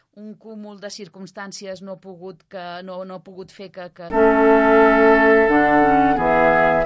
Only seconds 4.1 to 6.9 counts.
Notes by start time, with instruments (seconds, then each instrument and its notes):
4.10 bassoon A3, clarinet C#4, oboe A4, flute E5
5.47 bassoon D3, clarinet D4, flute F#5
5.81 clarinet C#4
6.14 bassoon E3, clarinet B3, oboe G#4, flute E5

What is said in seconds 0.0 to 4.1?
un cúmul de circumstàncies no ha pogut, que, no, no ha pogut fer que, que